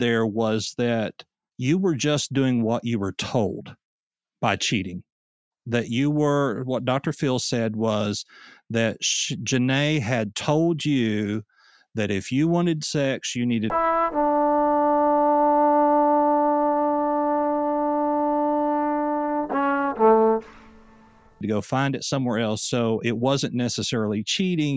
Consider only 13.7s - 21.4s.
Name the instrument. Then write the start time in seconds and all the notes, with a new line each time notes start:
trombone
13.70 E4
14.12 D4
19.51 C#4
19.96 A3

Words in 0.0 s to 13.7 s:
there was that you were just doing what you were told by cheating. That you were, what Dr. Phil said was that Sh- Jenaye had told you that if you wanted sex, you needed